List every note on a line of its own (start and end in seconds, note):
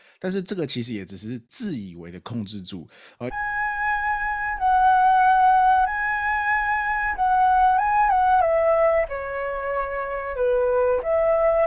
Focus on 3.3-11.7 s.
3.30 4.58 G#5
4.58 5.86 F#5
5.86 7.15 G#5
7.15 7.78 F#5
7.78 8.09 G#5
8.09 8.41 F#5
8.41 9.05 E5
9.09 10.36 C#5
10.36 11.00 B4
11.03 11.66 E5